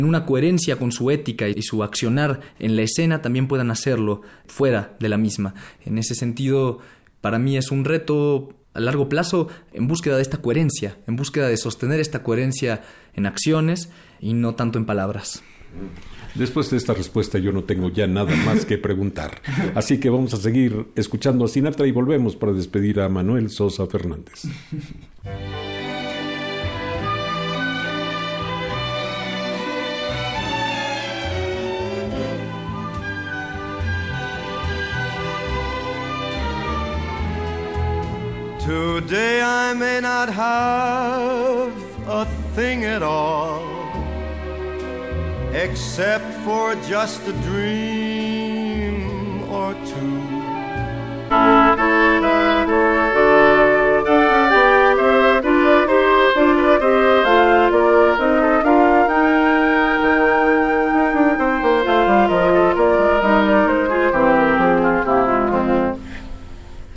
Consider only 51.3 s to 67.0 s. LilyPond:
<<
  \new Staff \with { instrumentName = "flute" } { \time 4/4 \tempo 4 = 131 a'4 cis''4 e''4 cis''4 | d''2 fis''4 g''4 | e''4 d''4 c''4 d''4 | dis''4 f''4 d''4 dis''4 |
f''4 g''2.~ | g''2. f''4 | dis''4 d''4 dis''8 d''8 c''4~ | c''8 ais'8 gis'4 g'8 f'4. | }
  \new Staff \with { instrumentName = "oboe" } { \time 4/4 e'4 a'4 b'4 a'4~ | a'2 d''2 | c''4 b'4 c''4. b'8 | c''2 ais'4. a'8 |
ais'1~ | ais'2 c''2 | ais'8 a'8 ais'2~ ais'8 gis'8 | g'4. f'8 e'4 c'4 | }
  \new Staff \with { instrumentName = "clarinet" } { \time 4/4 cis'4 e'2. | fis'2 a'4 g'4~ | g'4 f'4 g'4 f'4 | g'4 f'2 dis'4 |
f'4 dis'2.~ | dis'2. f'4~ | f'2 dis'4. f'8 | c'2 ais8 gis4. | }
  \new Staff \with { instrumentName = "bassoon" } { \time 4/4 a,4 a4 gis4 a4 | d2 d'8 cis'8 b4 | c'4 d'4 dis'4 d'4 | c'4 a4 ais4 c'4 |
d'4 dis'2 dis4~ | dis4 dis'8 d'8 c'8 ais8 a8 g8 | f4 ais8 gis8 g4 gis4 | e4 f4 c4 f,4 | }
>>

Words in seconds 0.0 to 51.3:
una coherencia con su ética y su accionar en la escena también puedan hacerlo fuera de la misma. En ese sentido, para mí es un reto a largo plazo en búsqueda de esta coherencia, en búsqueda de sostener esta coherencia en acciones y no tanto en palabras. Después de esta respuesta yo no tengo ya nada más que preguntar. Así que vamos a seguir escuchando a Sinatra y volvemos para despedir a Manuel Sosa Fernández. Today I may not have a thing at all, except for just a dream or two.